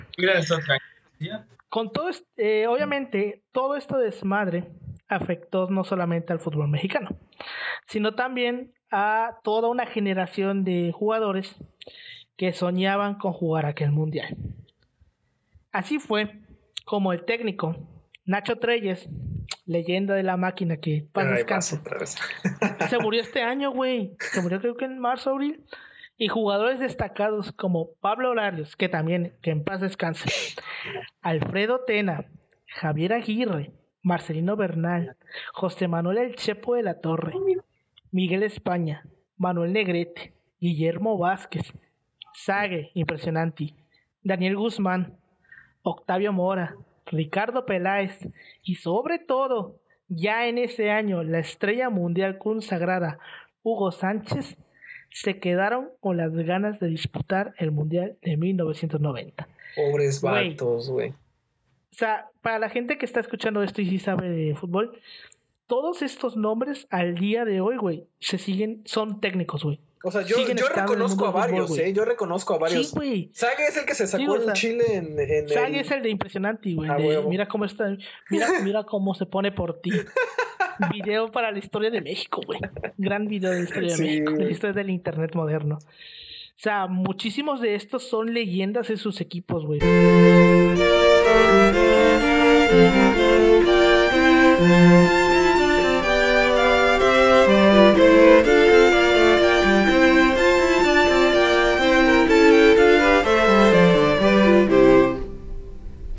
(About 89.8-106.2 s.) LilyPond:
<<
  \new Staff \with { instrumentName = "violin" } { \time 4/4 \tempo 4 = 125 c''2 d''4 e''4 | f''1 | g''2 a''2~ | a''4 g''4 f''4 e''4 |
d''4 c''4 f''2 | g''2 a''2 | g''2 a''8 g''8 f''4 | e''4 d''2 c''4 | }
  \new Staff \with { instrumentName = "violin" } { \time 4/4 a'2 ais'2 | c''4 ais'4 a'8 ais'8 c''8 a'8 | d''4 c''2. | d''2. c''4~ |
c''8 b'8 c''8 b'8 a'4 d''4~ | d''4 c''2 d''4~ | d''4 c''8 ais'8 a'4. b'8 | c''2 b'4 g'4 | }
  \new Staff \with { instrumentName = "viola" } { \time 4/4 f'2. g'4 | f'8 dis'8 d'4 c'4 f'4~ | f'4 e'4 f'2~ | f'4 g'2.~ |
g'8 f'8 e'4 f'2~ | f'4 e'4 f'2~ | f'4 e'2 f'8 g'8 | a'2 g'8 f'8 e'4 | }
  \new Staff \with { instrumentName = "cello" } { \time 4/4 f2 ais4 a8 g8 | a4 ais4 f8 g8 a4 | ais4 c'4 f4 f'8 e'8 | d'8 c'8 b2 c'4 |
g4 a4 d'8 c'8 ais8 a8 | ais8 g8 c'4 f'8 e'8 d'8 c'8 | ais4 c'4 cis'4 d'4 | a8 g8 f8 d8 g4 c4 | }
>>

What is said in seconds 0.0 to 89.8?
Con todo, eh, obviamente, todo esto desmadre afectó no solamente al fútbol mexicano, sino también a toda una generación de jugadores que soñaban con jugar aquel mundial. Así fue como el técnico Nacho Treyes, leyenda de la máquina que descanso, se murió este año, güey. Se murió creo que en marzo, abril. Y jugadores destacados como Pablo Larios, que también, que en paz descanse. Alfredo Tena, Javier Aguirre, Marcelino Bernal, José Manuel El Chepo de la Torre, Miguel España, Manuel Negrete, Guillermo Vázquez, Sague, impresionante, Daniel Guzmán, Octavio Mora, Ricardo Peláez y sobre todo, ya en ese año, la estrella mundial consagrada Hugo Sánchez se quedaron con las ganas de disputar el Mundial de 1990. Pobres vatos, güey. O sea, para la gente que está escuchando esto y sí sabe de fútbol, todos estos nombres al día de hoy, güey, se siguen, son técnicos, güey. O sea, yo, yo reconozco a varios, ¿eh? Yo reconozco a varios. Sí, güey. Sague es el que se sacó en Chile en, en Sague es el de impresionante, güey. mira cómo está, mira, mira cómo se pone por ti. video para la historia de México, güey. Gran video de la historia de México, de la historia del internet moderno. O sea, muchísimos de estos son leyendas en sus equipos, güey.